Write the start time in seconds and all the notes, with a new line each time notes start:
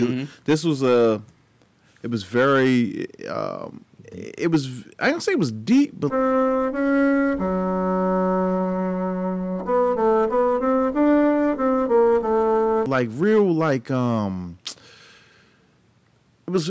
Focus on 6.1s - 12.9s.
6.10 C4
6.72 C#4
7.38 F#3
9.65 B3
9.95 A3
10.29 B3
10.59 C4
10.93 D4
11.57 C4
11.88 A#3
12.21 A3